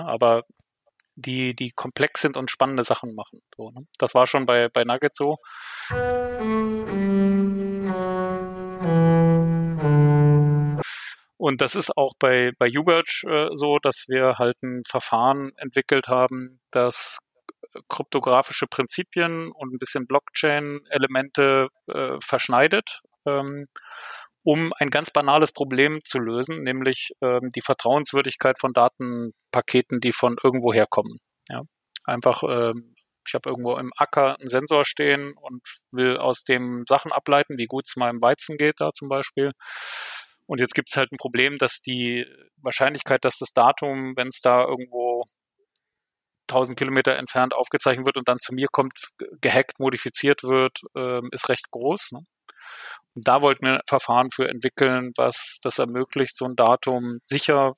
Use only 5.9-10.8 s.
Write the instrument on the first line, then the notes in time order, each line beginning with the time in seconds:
double bass
5.90 B3
6.39 A3
6.89 G3
7.87 F#3
8.83 E3
9.81 D3